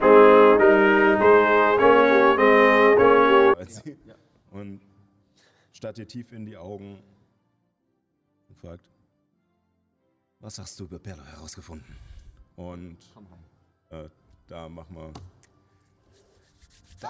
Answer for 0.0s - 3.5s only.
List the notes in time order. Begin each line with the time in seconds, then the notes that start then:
0.00 G#3 C4 D#4 G#4
0.58 G3 D#4 A#4
1.16 G#3 G#4 C5
1.78 A#3 C#4 C#5
2.09 G4
2.36 G#3 C4 G#4 D#5
2.97 A#3 C#4 C#5
3.26 G4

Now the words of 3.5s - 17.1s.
als sie. ja. Und starrt dir tief in die Augen und fragt, was hast du über Perlo herausgefunden? Und Komm rein. äh, da machen wir. Da